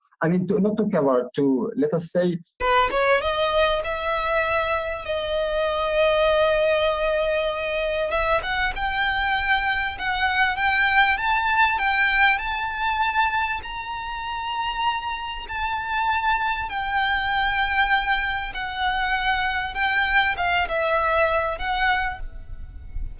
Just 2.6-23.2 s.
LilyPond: \new Staff \with { instrumentName = "violin" } { \time 4/4 \tempo 4 = 98 b'8 cis''8 dis''4 e''2 | dis''1~ | dis''4 e''8 fis''8 g''2 | fis''4 g''4 a''4 g''4 |
a''2 ais''2~ | ais''4 a''2 g''4~ | g''2 fis''2 | g''4 f''8 e''4. fis''4 | }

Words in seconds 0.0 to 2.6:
I mean to, not to cover to let us say